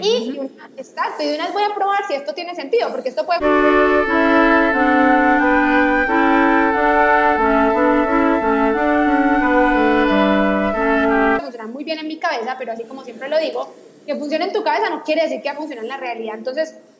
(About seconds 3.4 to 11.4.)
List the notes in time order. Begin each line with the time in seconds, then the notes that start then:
3.40 D4 F#4 A4 D5
4.06 C#4 E4 E5
4.72 C4 D4 F#5
5.39 B3 B4 G5
6.07 C#4 E4 A4
6.72 D4 F#5
7.37 A3 C#4 E5
7.73 B3 D4
8.04 C#4 E4
8.40 A3 C#4
8.72 D4 F#5
9.05 C#4
9.41 B3 B4
9.73 A3
10.06 G3 E5
10.73 A3 C#4 A4
11.09 G4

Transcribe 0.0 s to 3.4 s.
Y, exacto, y de una vez voy a probar si esto tiene sentido, porque esto puede